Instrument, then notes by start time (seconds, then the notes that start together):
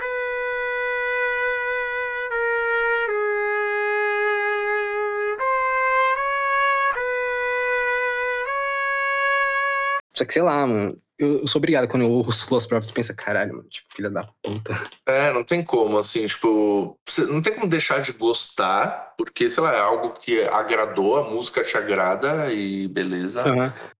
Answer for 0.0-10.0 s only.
trumpet
0.00 B4
2.30 A#4
3.08 G#4
5.38 C5
6.15 C#5
6.95 B4
8.45 C#5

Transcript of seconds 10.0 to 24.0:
Só que, sei lá, mano, eu, eu sou obrigado quando eu ouço Los Prophets pensa, caralho, mano, tipo, filha da puta. É, não tem como, assim, tipo, não tem como deixar de gostar, porque, sei lá, é algo que agradou, a música te agrada e beleza. Aham.